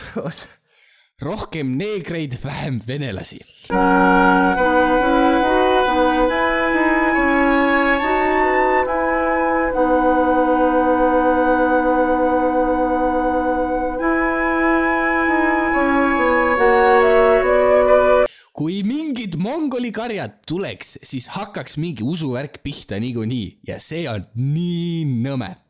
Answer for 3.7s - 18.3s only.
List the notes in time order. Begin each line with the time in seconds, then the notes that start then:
3.70 F#3 C#4 A#4 F#5
4.56 B3 D#4 B4
4.99 C#4 E4
5.40 D#4 F#4
5.85 B3 D#4
6.28 E4 G#5
6.72 D#4
7.13 C#4 C#5
7.98 D#4 F#4 A5
8.42 B4
8.85 E4 G#5
9.72 B3 D#4 F#5
13.98 E4 G#5
15.27 D#4
15.72 C#4 C#5
16.16 B3
16.56 A#3 F#4 F#5
17.01 E5
17.41 B3 D5
17.86 B4